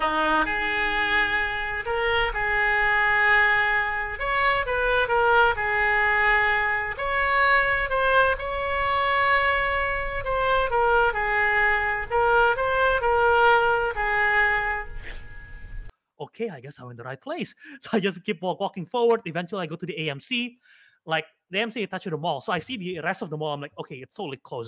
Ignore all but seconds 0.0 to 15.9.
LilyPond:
\new Staff \with { instrumentName = "oboe" } { \time 4/4 \tempo 4 = 129 dis'4 gis'2. | ais'4 gis'2.~ | gis'4 cis''4 b'4 ais'4 | gis'2. cis''4~ |
cis''4 c''4 cis''2~ | cis''2 c''4 ais'4 | gis'2 ais'4 c''4 | ais'2 gis'2 | }